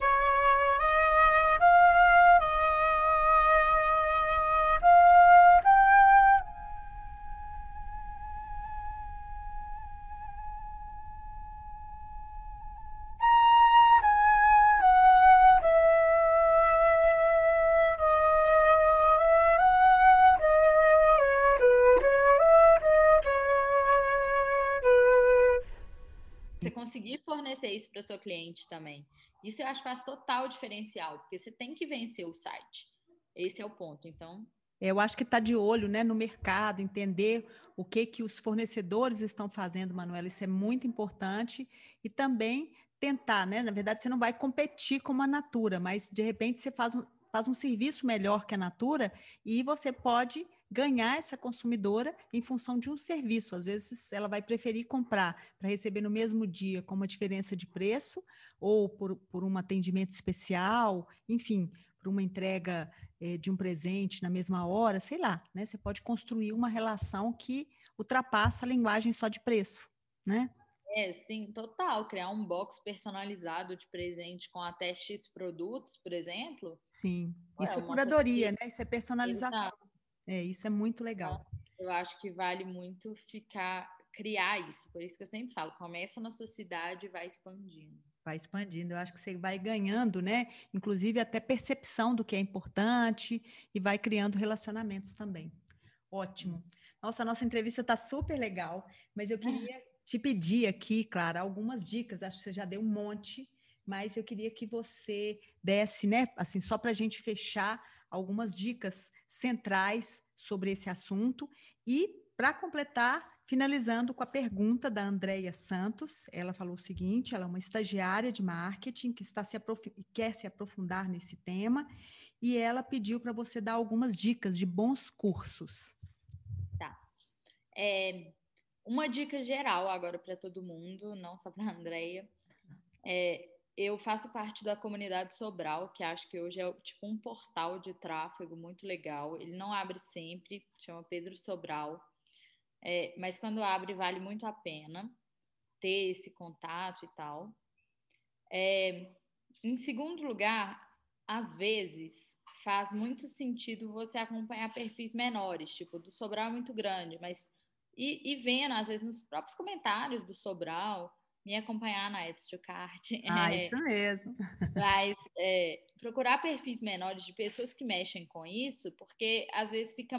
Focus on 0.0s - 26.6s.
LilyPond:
\new Staff \with { instrumentName = "flute" } { \time 4/4 \tempo 4 = 75 cis''4 dis''4 f''4 dis''4~ | dis''2 f''4 g''4 | gis''1~ | gis''1~ |
gis''8 ais''4 gis''4 fis''4 e''8~ | e''2~ e''8 dis''4. | e''8 fis''4 dis''4 cis''8 b'8 cis''8 | e''8 dis''8 cis''2 b'4 | }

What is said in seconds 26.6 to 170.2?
Você conseguir fornecer isso para o seu cliente também. Isso eu acho que faz total diferencial, porque você tem que vencer o site. Esse é o ponto. Então, eu acho que está de olho né, no mercado, entender o que, que os fornecedores estão fazendo, Manuela, isso é muito importante. E também tentar, né? Na verdade, você não vai competir com a Natura, mas de repente você faz um, faz um serviço melhor que a Natura e você pode ganhar essa consumidora em função de um serviço. Às vezes ela vai preferir comprar para receber no mesmo dia com uma diferença de preço ou por, por um atendimento especial, enfim, para uma entrega é, de um presente na mesma hora, sei lá, né? Você pode construir uma relação que ultrapassa a linguagem só de preço, né? É, sim, total. Criar um box personalizado de presente com até X produtos, por exemplo. Sim, isso é, é curadoria, né? Isso é personalização. Exato. É, isso é muito legal. Eu acho que vale muito ficar, criar isso. Por isso que eu sempre falo, começa na sua cidade e vai expandindo. Vai expandindo, eu acho que você vai ganhando, né? Inclusive até percepção do que é importante e vai criando relacionamentos também. Ótimo. Nossa, a nossa entrevista está super legal, mas eu queria te pedir aqui, Clara, algumas dicas. Acho que você já deu um monte, mas eu queria que você desse, né, assim, só para a gente fechar algumas dicas centrais sobre esse assunto e para completar, finalizando com a pergunta da Andréia Santos, ela falou o seguinte: ela é uma estagiária de marketing que está se quer se aprofundar nesse tema, e ela pediu para você dar algumas dicas de bons cursos. Tá. É, uma dica geral agora para todo mundo, não só para a Andrea. É, eu faço parte da comunidade Sobral, que acho que hoje é tipo um portal de tráfego muito legal. Ele não abre sempre, chama Pedro Sobral, é, mas quando abre vale muito a pena ter esse contato e tal. É, em segundo lugar, às vezes faz muito sentido você acompanhar perfis menores, tipo do Sobral é muito grande, mas e, e vendo, às vezes, nos próprios comentários do Sobral, me acompanhar na Ed's to Cart. Ah, é, isso mesmo. Mas é, procurar perfis menores de pessoas que mexem com isso, porque às vezes fica